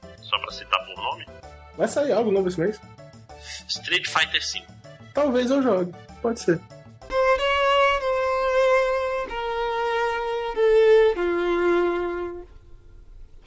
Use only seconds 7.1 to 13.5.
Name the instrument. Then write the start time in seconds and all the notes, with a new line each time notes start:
violin
7.10 C5
7.38 C#5
8.00 C5
9.29 A#4
10.54 A4
11.16 F4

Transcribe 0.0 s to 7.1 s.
só pra citar por nome? Vai sair algo novo esse mês? Street Fighter V. Talvez eu jogue. Pode ser.